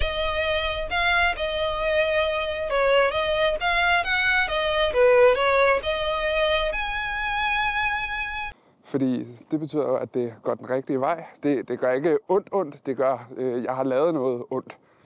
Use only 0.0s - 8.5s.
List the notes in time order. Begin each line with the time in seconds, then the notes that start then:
0.00 D#5
0.90 F5
1.36 D#5
2.69 C#5
3.11 D#5
3.60 F5
4.04 F#5
4.48 D#5
4.93 B4
5.35 C#5
5.82 D#5
6.72 G#5